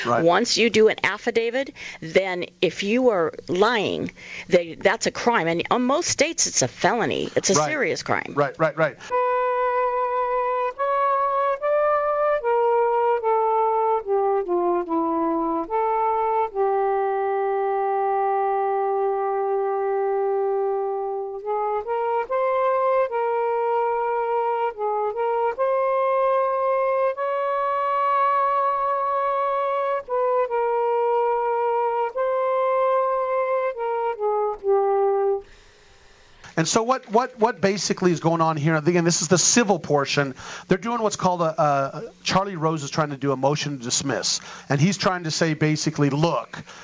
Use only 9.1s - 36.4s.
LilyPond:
\new Staff \with { instrumentName = "saxophone" } { \time 4/4 \tempo 4 = 73 b'2 cis''4 d''4 | ais'4 a'4 g'8 f'8 e'4 | a'4 g'2.~ | g'2. gis'8 ais'8 |
c''4 ais'2 gis'8 ais'8 | c''2 cis''2~ | cis''4. b'8 ais'2 | c''2 ais'8 gis'8 g'4 | }